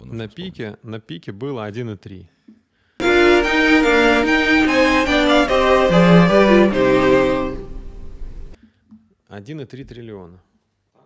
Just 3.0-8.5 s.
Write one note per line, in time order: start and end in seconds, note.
3.00 3.45 D4
3.00 3.44 F4
3.00 4.64 A#4
3.00 3.41 F5
3.43 3.84 D#4
3.43 3.82 G5
3.82 4.23 A#3
3.82 4.23 D4
3.82 4.23 F5
4.23 4.64 D#4
4.23 5.05 D#4
4.23 4.67 G5
4.65 5.06 C4
4.65 5.07 C5
4.65 5.05 G#5
5.05 5.48 B3
5.05 5.46 D4
5.05 5.48 D5
5.05 5.26 G5
5.28 5.48 F5
5.48 5.89 C4
5.48 5.90 G4
5.48 6.28 C5
5.48 5.89 D#5
5.89 6.29 F3
5.89 6.28 G#4
5.89 6.72 D5
6.28 6.70 G3
6.28 6.48 G4
6.28 6.69 B4
6.48 6.68 F4
6.71 7.53 C3
6.71 7.54 D#4
6.71 7.55 G4
6.71 7.54 C5